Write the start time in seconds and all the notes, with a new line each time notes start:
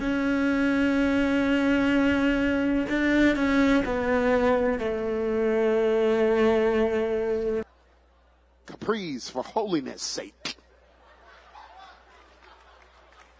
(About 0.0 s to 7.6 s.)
0.00 C#4
2.89 D4
3.35 C#4
3.84 B3
4.78 A3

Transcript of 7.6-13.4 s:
Capris for holiness sake.